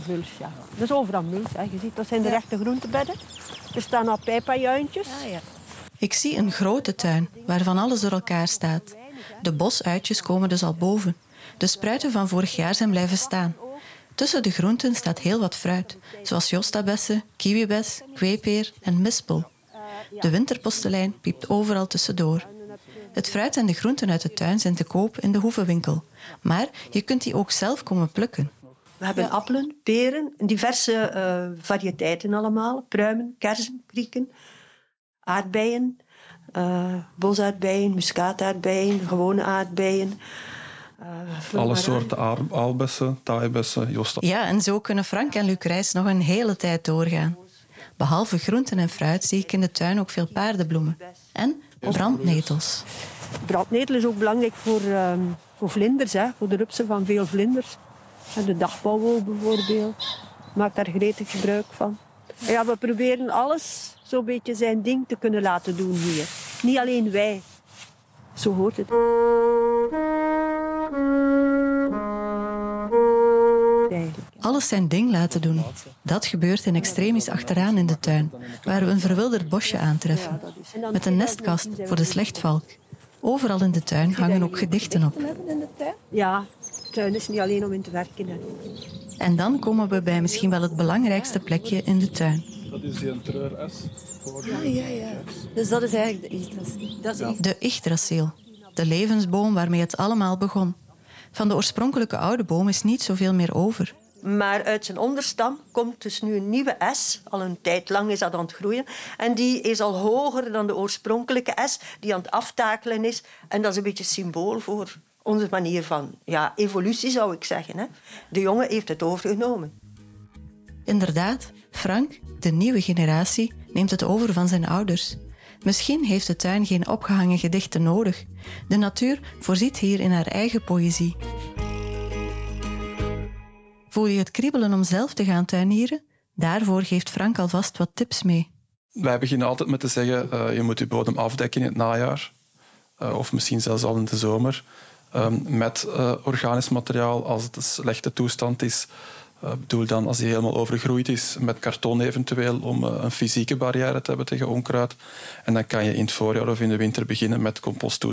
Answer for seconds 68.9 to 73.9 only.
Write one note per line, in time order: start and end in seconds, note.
68.90 69.88 A#3
69.90 70.90 D#4
70.90 71.90 C#4
71.90 72.90 G#3
72.90 73.90 A#3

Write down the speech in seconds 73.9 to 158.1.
eigenlijk. Alles zijn ding laten doen. Dat gebeurt in extremis achteraan in de tuin, waar we een verwilderd bosje aantreffen. Met een nestkast voor de slechtvalk. Overal in de tuin hangen ook gedichten op. We hebben in de tuin? Ja, tuin is niet alleen om in te werken. Hè. En dan komen we bij misschien wel het belangrijkste plekje in de tuin. Dat is die een treur S. Ah ja, ja. Dus dat is eigenlijk de Yggdrasil. Dat is De Yggdrasil, de levensboom waarmee het allemaal begon. Van de oorspronkelijke oude boom is niet zoveel meer over. Maar uit zijn onderstam komt dus nu een nieuwe S. Al een tijd lang is dat aan het groeien. En die is al hoger dan de oorspronkelijke S, die aan het aftakelen is. En dat is een beetje symbool voor onze manier van ja, evolutie, zou ik zeggen. Hè. De jongen heeft het overgenomen. Inderdaad, Frank, de nieuwe generatie, neemt het over van zijn ouders. Misschien heeft de tuin geen opgehangen gedichten nodig. De natuur voorziet hier in haar eigen poëzie. Voel je het kriebelen om zelf te gaan tuinieren? Daarvoor geeft Frank alvast wat tips mee. Wij beginnen altijd met te zeggen, eh, je moet je bodem afdekken in het najaar. Eh, of misschien zelfs al in de zomer. Ehm, met eh, organisch materiaal als het een slechte toestand is. Eh, bedoel dan als die helemaal overgroeid is met karton eventueel om eh, een fysieke barrière te hebben tegen onkruid. En dan kan je in het voorjaar of in de winter beginnen met compost toe